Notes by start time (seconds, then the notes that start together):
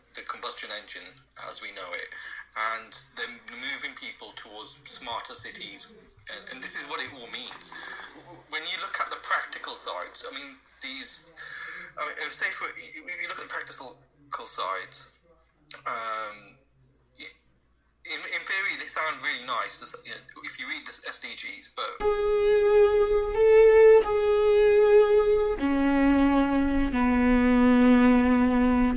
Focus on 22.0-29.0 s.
22.00 G#4
23.35 A4
24.04 G#4
25.58 C#4
26.92 B3